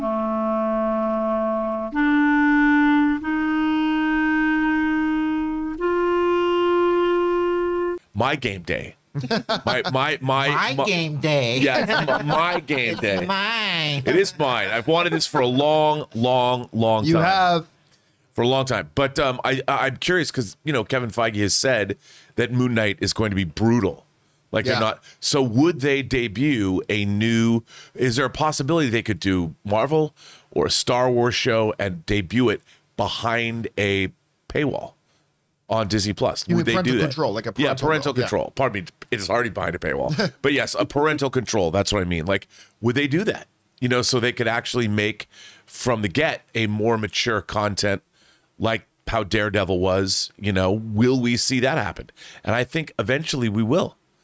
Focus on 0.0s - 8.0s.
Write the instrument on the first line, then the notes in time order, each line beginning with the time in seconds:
clarinet
0.00 A3
1.92 D4
3.20 D#4
5.78 F4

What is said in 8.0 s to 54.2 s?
my game day. my my my My my- game day. Yeah, my, my game day. Mine. It is mine. I've wanted this for a long, long, long You time. You have for a long time. But um, I I'm curious because you know Kevin Feige has said that Moon Knight is going to be brutal. Like Yeah. they're not. So would they debut a new? Is there a possibility they could do Marvel or a Star Wars show and debut it behind a paywall on Disney Plus? You would they do that? control, like a yeah, parental parental control, yeah. control. Pardon me, it is already behind a paywall. but yes, a parental control. That's what I mean. Like, would they do that? You know, so they could actually make from the get a more mature content, like how Daredevil was. You know, will we see that happen? And I think eventually we will.